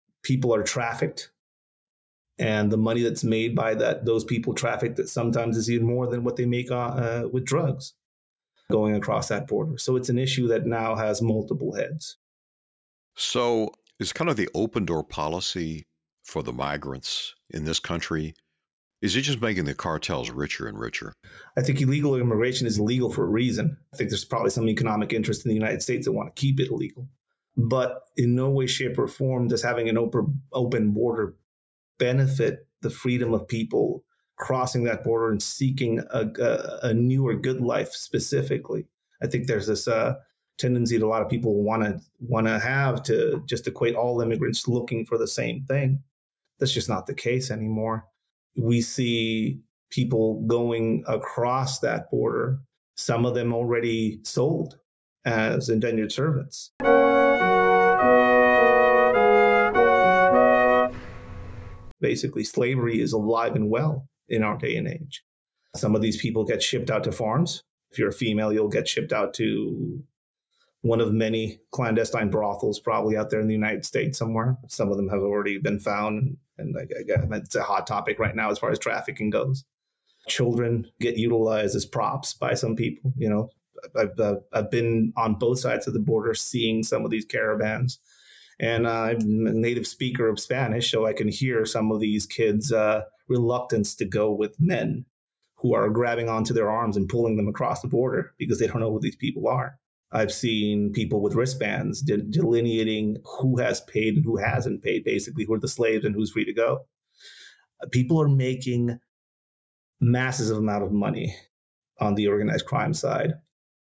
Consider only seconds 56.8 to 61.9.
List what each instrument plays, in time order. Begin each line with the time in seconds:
56.80 tuba A#3, trombone C#4, horn C#5, trumpet F#5
57.39 tuba F#3, trombone F#4, horn A#4
57.98 tuba B3, horn B4, trumpet D#5
58.57 tuba A#3
59.13 tuba G#3, trombone G#4, trumpet F5
59.73 tuba A#3, trombone F#4, horn C#5, trumpet F#5
60.02 tuba F#3
60.30 tuba B3, trumpet D#5
60.61 horn B4